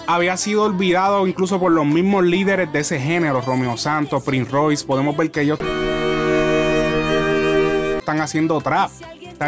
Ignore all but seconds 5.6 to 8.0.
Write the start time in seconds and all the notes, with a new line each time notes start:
5.60 D#3 A#3 F#4 D#5
7.07 G4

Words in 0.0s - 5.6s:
había sido olvidado incluso por los mismos líderes de ese género, Romeo Santos, Prince Royce. Podemos ver que ellos